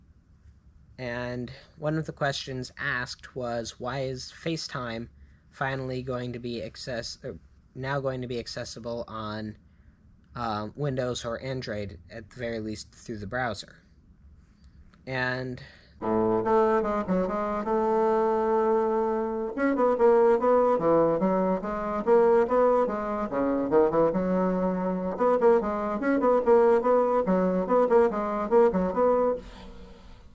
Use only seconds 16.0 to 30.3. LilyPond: \new Staff \with { instrumentName = "bassoon" } { \time 4/4 \tempo 4 = 144 a,4 a4 gis8 fis8 gis4 | a1~ | a8 cis'8 b8 ais4 b4 e8~ | e8 fis4 gis4 ais4 b8~ |
b8 gis4 cis4 dis8 e8 fis8~ | fis2 b8 ais8 gis4 | cis'8 b8 ais4 b4 fis4 | b8 ais8 gis4 ais8 fis8 b4 | }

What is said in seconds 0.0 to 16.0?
and one of the questions asked was why is FaceTime finally going to be access uh, now going to be accessible on uh, Windows or Android at the very least through the browser? And